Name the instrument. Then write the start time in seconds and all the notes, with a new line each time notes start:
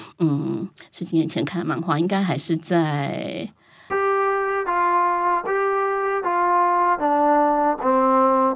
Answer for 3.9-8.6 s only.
trombone
3.90 G4
4.66 F4
5.46 G4
6.23 F4
6.99 D4
7.82 C4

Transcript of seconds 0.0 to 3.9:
嗯，十几年前看的漫画应该还是在